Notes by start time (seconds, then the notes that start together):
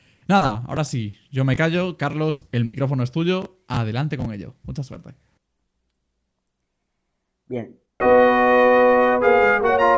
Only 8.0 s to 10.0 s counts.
8.00 B3 F#4 B4 D#5
9.21 A#3 G#4 F5
9.41 G#3
9.60 A#3 F#4 C#5 F#5
9.78 F4 A#5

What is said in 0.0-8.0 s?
Nada, ahora sí, yo me callo. Carlos, el micrófono es tuyo. Adelante con ello. Mucha suerte. Bien.